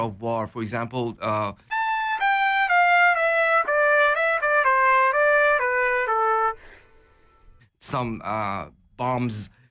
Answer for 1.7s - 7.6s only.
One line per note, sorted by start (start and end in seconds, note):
1.70 2.19 A5
2.19 2.68 G5
2.68 3.15 F5
3.15 3.64 E5
3.67 4.15 D5
4.15 4.39 E5
4.41 4.64 D5
4.64 5.12 C5
5.12 5.59 D5
5.59 6.07 B4
6.07 6.56 A4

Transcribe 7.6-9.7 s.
some uh, bombs